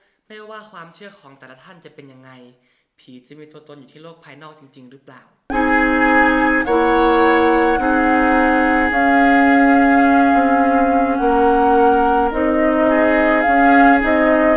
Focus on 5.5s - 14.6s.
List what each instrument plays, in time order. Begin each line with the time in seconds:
5.50 bassoon C4, clarinet D#4, oboe G#4, flute G#5
6.64 bassoon A#3, clarinet E4, oboe C#5, flute F#5
7.77 bassoon C4, clarinet D#4, oboe G#4
8.90 bassoon C#4, clarinet C#4, flute F5
10.34 bassoon C4
11.16 bassoon A#3, oboe A#4, flute F#5
12.31 bassoon C4, clarinet D#4, flute D#5
12.88 oboe G#4
13.41 clarinet C#4, bassoon C#4, flute F5
14.00 bassoon C4, clarinet D#4, flute D#5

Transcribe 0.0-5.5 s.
ไม่ว่าความเชื่อของแต่ละท่านจะเป็นยังไงผีจะมีตัวตนอยู่ที่โลกภายนอกจริง ๆ หรือเปล่า